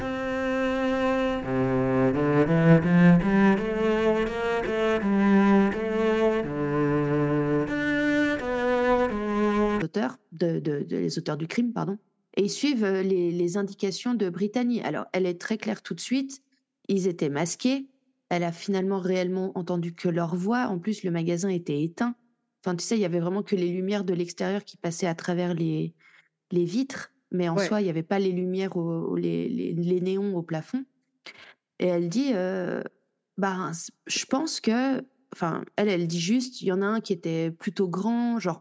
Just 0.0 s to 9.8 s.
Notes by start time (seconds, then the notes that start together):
0.00 C4
1.43 C3
2.14 D3
2.46 E3
2.83 F3
3.22 G3
3.57 A3
4.27 A#3
4.66 A3
5.00 G3
5.72 A3
6.43 D3
7.67 D4
8.39 B3
9.09 G#3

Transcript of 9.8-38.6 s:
auteurs de, de- de- les auteurs du crime, pardon. Et ils suivent euh, les, les indications de Brittany. Alors elle est très claire tout de suite. Ils étaient masqués. Elle a finalement réellement entendu que leur voix. En plus, le magasin était éteint. Enfin, tu sais, il y avait vraiment que les lumières de l'extérieur qui passaient à travers les, les vitres, mais en Ouais. soi, il n'y avait pas les lumières, au, au- les, les, les néons au plafond. Et elle dit, euh, bah, je pense que, enfin, elle, elle dit juste, il y en a un qui était plutôt grand, genre